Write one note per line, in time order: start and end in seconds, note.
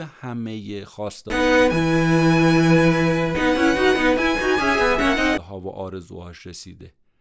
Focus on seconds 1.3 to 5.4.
1.30 1.71 B3
1.30 1.71 D#4
1.30 4.58 B4
1.30 1.69 F#5
1.69 3.34 E3
1.69 3.35 E4
1.69 3.32 G#5
3.35 3.56 B3
3.35 3.56 D#4
3.35 4.17 F#5
3.56 3.75 C#4
3.56 3.76 E4
3.75 3.96 D#4
3.75 3.96 F#4
3.96 4.16 B3
3.96 4.16 D#4
4.16 4.36 E4
4.16 4.39 E4
4.16 4.98 G#5
4.40 4.59 D#4
4.40 4.57 F#4
4.57 4.78 C#4
4.57 4.98 G#4
4.57 5.16 E5
4.78 4.98 B3
4.98 5.17 A#3
4.98 5.16 C#4
4.98 5.38 F#5
5.16 5.37 C4
5.16 5.37 D#4
5.16 5.37 D#5